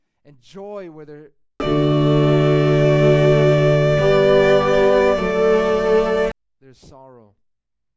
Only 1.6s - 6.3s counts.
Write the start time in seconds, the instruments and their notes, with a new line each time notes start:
1.60 tuba D3, cello A3, viola F#4, violin D5
3.98 tuba G3, cello B3, viola G4
5.16 tuba F#3, cello A3, viola A4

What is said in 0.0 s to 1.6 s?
and joy where there,